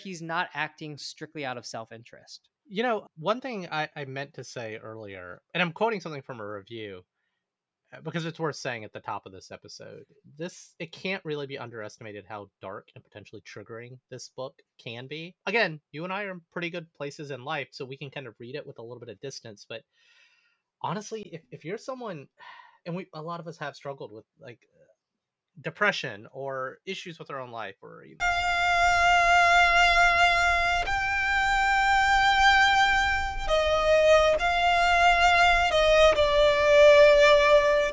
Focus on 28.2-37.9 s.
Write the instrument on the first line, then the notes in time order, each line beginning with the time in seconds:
violin
28.20 F5
30.86 G5
33.47 D#5
34.39 F5
35.70 D#5
36.15 D5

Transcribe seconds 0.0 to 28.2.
he's not acting strictly out of self interest. You know, one thing I, I meant to say earlier, and I'm quoting something from a review because it's worth saying at the top of this episode. This it can't really be underestimated how dark and potentially triggering this book can be. Again, you and I are in pretty good places in life, so we can kind of read it with a little bit of distance. But honestly, if, if you're someone, and we a lot of us have struggled with like uh, depression or issues with our own life or